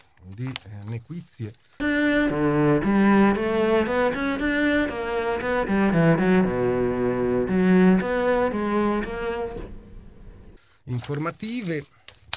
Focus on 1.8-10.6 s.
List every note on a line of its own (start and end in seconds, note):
1.80 2.29 D4
2.29 2.81 D3
2.83 3.35 G3
3.35 3.86 A3
3.86 4.12 B3
4.14 4.39 C#4
4.39 4.88 D4
4.88 5.40 A#3
5.41 5.67 B3
5.67 5.93 G3
5.93 6.18 E3
6.18 6.44 F#3
6.44 7.47 B2
7.48 8.00 F#3
8.00 8.51 B3
8.51 9.03 G#3
9.04 9.55 A#3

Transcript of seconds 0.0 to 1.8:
di eh, nequizie